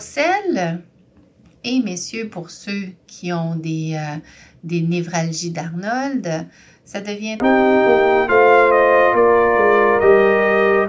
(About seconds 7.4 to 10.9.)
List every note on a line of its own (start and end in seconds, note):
7.40 7.83 C4
7.40 8.27 D#4
7.40 8.27 G4
7.40 8.28 G5
7.85 8.28 A#3
8.27 9.13 A3
8.27 10.01 F4
8.27 9.14 C5
8.27 8.71 F5
8.71 9.14 D#5
9.13 9.56 A#3
9.13 10.87 A#4
9.13 9.99 D5
9.56 10.00 G#3
9.99 10.88 G3
9.99 10.88 G4
9.99 10.86 D#5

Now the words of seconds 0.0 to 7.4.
celles et messieurs, pour ceux qui ont des, névralgies d'Arnold, ça devient